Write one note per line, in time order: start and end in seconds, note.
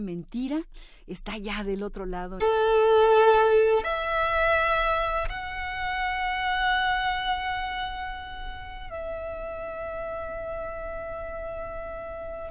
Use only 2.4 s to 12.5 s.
2.40 3.83 A4
3.83 5.28 E5
5.28 8.90 F#5
8.90 12.51 E5